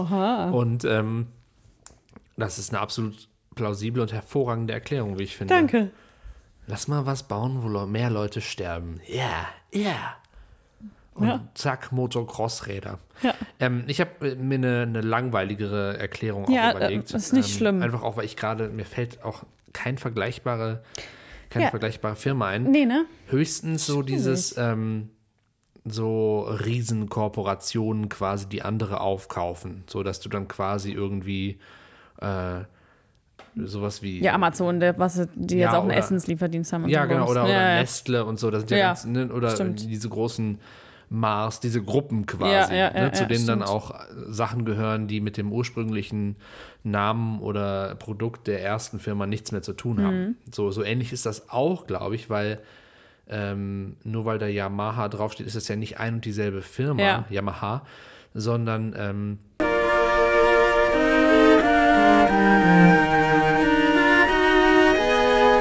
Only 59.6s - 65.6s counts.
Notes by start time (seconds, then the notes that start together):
59.60 A#3 F4 A#4 D5
60.92 C4 D#4 D#5
61.29 A4
61.60 A#3 D4 A#4 F5
61.94 G#3
62.28 G3 D#4 G5
62.62 F3
62.95 D#3
63.60 D4 A#5
63.94 F4
64.27 D#4 F#4 D#5
64.95 B3 G#4 G#5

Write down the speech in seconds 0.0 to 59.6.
Oha. Und ähm, das ist eine absolut plausible und hervorragende Erklärung, wie ich finde. Danke. Lass mal was bauen, wo mehr Leute sterben. Ja, ja. Und Ja. zack, Motocross-Räder. Ja. Ähm, ich habe mir eine, eine langweiligere Erklärung Ja, auch überlegt. äh, ist nicht ähm, schlimm. Einfach auch, weil ich gerade, mir fällt auch kein vergleichbare, keine Ja. vergleichbare Firma ein. Nee, ne? Höchstens so dieses, ähm, so Riesenkorporationen quasi, die andere aufkaufen, so dass du dann quasi irgendwie äh, sowas wie Ja, Amazon, der, was, die Ja, jetzt auch einen oder- Essenslieferdienst haben. und ja genau oder, oder ja, ja. Nestle und so, das sind ja, Ja, ganz, ne, oder stimmt. diese großen Mars, diese Gruppen quasi, Ja, ja, ja, ne, zu ja, denen dann auch Sachen gehören, die mit dem ursprünglichen Namen oder Produkt der ersten Firma nichts mehr zu tun Mhm. haben. So, so ähnlich ist das auch, glaube ich, weil ähm, nur weil da Yamaha draufsteht, ist es ja nicht ein und dieselbe Firma. Yamaha, sondern ähm,